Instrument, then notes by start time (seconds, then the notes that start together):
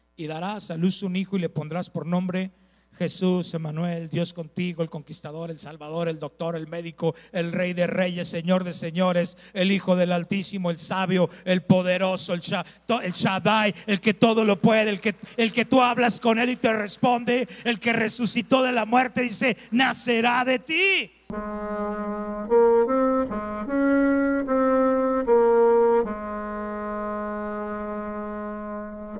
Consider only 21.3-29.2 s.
bassoon
21.30 G#3
22.48 A#3
22.86 C4
23.29 G#3
23.66 C#4
24.46 C4
25.26 A#3
26.04 G#3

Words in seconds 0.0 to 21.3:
y darás a luz un hijo y le pondrás por nombre Jesús, Emanuel, Dios contigo, el conquistador, el salvador, el doctor, el médico, el rey de reyes, señor de señores, el hijo del altísimo, el sabio, el poderoso, el, Shaddai, el que todo lo puede, el que, el que tú hablas con él y te responde, el que resucitó de la muerte, dice, nacerá de ti.